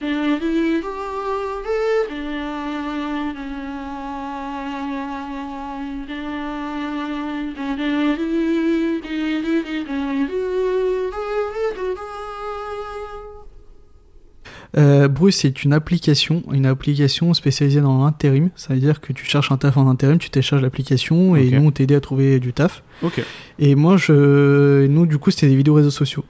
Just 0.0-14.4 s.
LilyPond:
\new Staff \with { instrumentName = "viola" } { \time 4/4 \tempo 4 = 143 d'4 e'4 g'2 | a'4 d'2. | cis'1~ | cis'2~ cis'8 d'4.~ |
d'2 cis'8 d'4 e'8~ | e'4. dis'4 e'8 dis'8 cis'8~ | cis'8 fis'2 gis'4 a'8 | fis'8 gis'2.~ gis'8 | }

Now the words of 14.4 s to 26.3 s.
Euh, Bruce, c'est une application, une application spécialisée dans l'intérim. Ça veut dire que tu cherches un taf en intérim, tu télécharges l'application et nous, on t'aide à trouver du taf. Et moi, je, nous, du coup, c'était des vidéos réseaux sociaux.